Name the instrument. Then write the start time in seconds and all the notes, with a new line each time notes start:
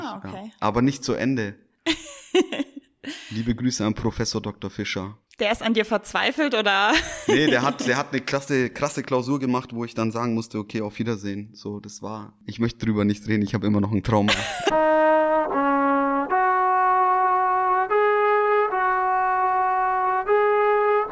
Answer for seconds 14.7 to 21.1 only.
trombone
14.70 D#4
15.53 C#4
16.29 F#4
17.89 G#4
18.70 F#4
20.26 G#4